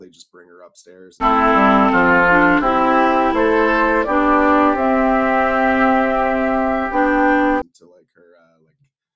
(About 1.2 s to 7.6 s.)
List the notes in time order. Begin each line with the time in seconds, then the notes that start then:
1.20 A3 C4 E4 A4
1.54 G3
1.92 F3 F4
2.30 D4
2.60 C4 E4 G4
3.33 A3 A4 C5
4.04 B3 D4 G4 D5
4.74 C4 E5
6.90 B3 D4 G5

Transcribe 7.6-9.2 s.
into like her uh, like